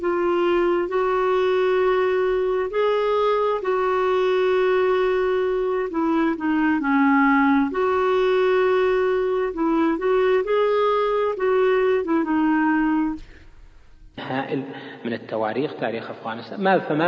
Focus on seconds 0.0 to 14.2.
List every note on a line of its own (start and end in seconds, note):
0.00 0.88 F4
0.88 2.69 F#4
2.70 3.61 G#4
3.61 5.88 F#4
5.90 6.36 E4
6.36 6.79 D#4
6.79 7.70 C#4
7.71 9.52 F#4
9.53 9.98 E4
9.98 10.43 F#4
10.44 11.35 G#4
11.36 12.04 F#4
12.04 12.24 E4
12.24 13.14 D#4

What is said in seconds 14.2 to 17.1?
هائل من التواريخ تاريخ أفغانستان. ما فما